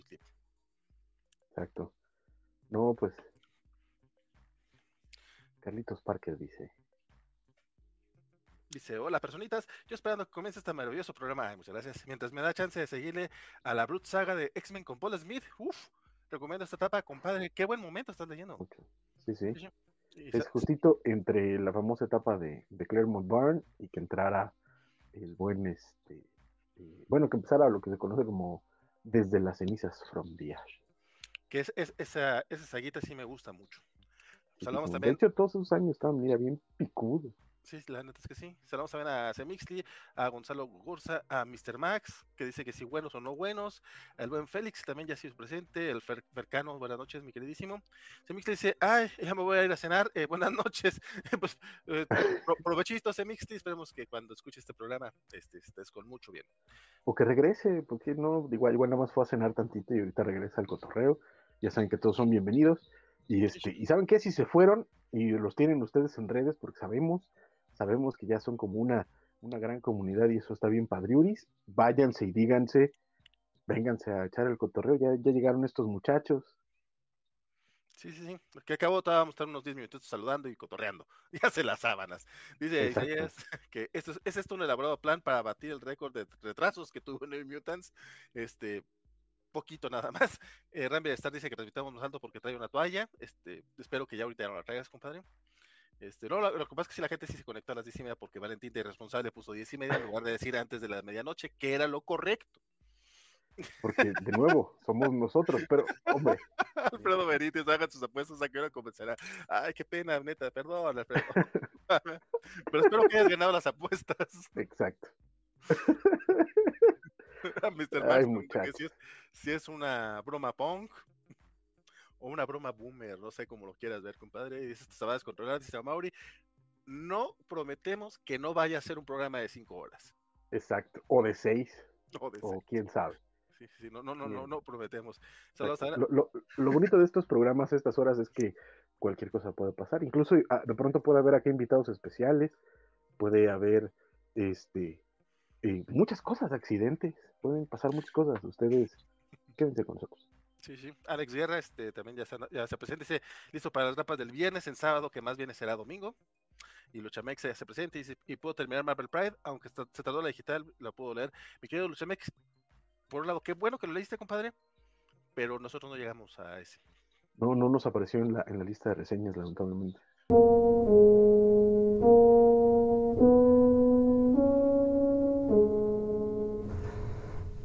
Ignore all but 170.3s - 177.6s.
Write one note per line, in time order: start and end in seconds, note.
170.30 170.85 A#3
170.85 172.00 G#3
172.02 173.17 A#3
173.19 174.33 B3
174.33 175.49 C#4
175.49 176.64 G#3